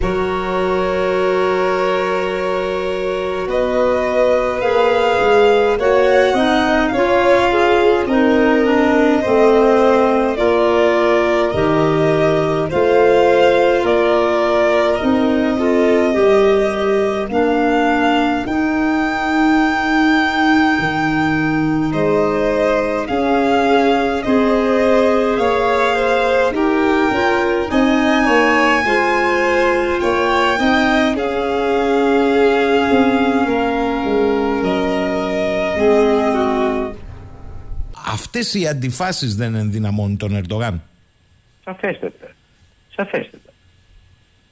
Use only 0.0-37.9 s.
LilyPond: <<
  \new Staff \with { instrumentName = "violin" } { \time 4/4 \tempo 4 = 52 cis''2. dis''4 | f''4 fis''4 f''4 dis''4~ | dis''4 d''4 dis''4 f''4 | d''4 dis''2 f''4 |
g''2. dis''4 | f''4 dis''4 f''4 g''4 | gis''2 g''4 f''4~ | f''2 dis''2 | }
  \new Staff \with { instrumentName = "violin" } { \time 4/4 ais'2. b'4~ | b'4 cis''8 dis''8 cis''8 gis'8 ais'4 | c''4 ais'2 c''4 | ais'4. a'8 ais'2~ |
ais'2. c''4 | gis'4 c''4 cis''8 c''8 ais'4 | dis''8 cis''8 c''4 cis''8 dis''8 gis'4~ | gis'4 ais'2 gis'8 fis'8 | }
  \new Staff \with { instrumentName = "clarinet" } { \time 4/4 fis'1 | gis'4 fis'8 dis'8 f'4 dis'8 d'8 | c'4 f'4 g'4 f'4~ | f'4 dis'8 f'8 g'4 d'4 |
dis'1 | cis'4 gis'2 g'8 f'8 | dis'4 f'4. dis'8 cis'4~ | cis'2. c'4 | }
  \new Staff \with { instrumentName = "tuba" } { \time 4/4 fis2. b4 | ais8 gis8 ais8 c'8 cis'4 c'4 | a4 ais4 dis4 a4 | ais4 c'4 g4 ais4 |
dis'2 dis4 gis4 | cis'4 c'4 ais4 dis'8 cis'8 | c'8 ais8 gis4 ais8 c'8 cis'4~ | cis'8 c'8 ais8 gis8 fis4 gis4 | }
>>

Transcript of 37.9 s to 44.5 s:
Αυτές οι αντιφάσεις δεν ενδυναμώνουν τον Ερντογάν. Σαφέστατα. Σαφέστατα.